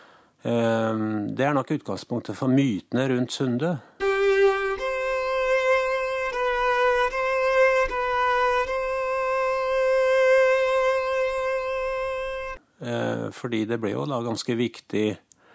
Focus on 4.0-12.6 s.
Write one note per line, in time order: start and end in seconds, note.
4.00 4.77 G4
4.79 6.32 C5
6.32 7.10 B4
7.10 7.88 C5
7.89 8.66 B4
8.66 12.56 C5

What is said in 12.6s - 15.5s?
Eh, fordi det ble jo da ganske viktig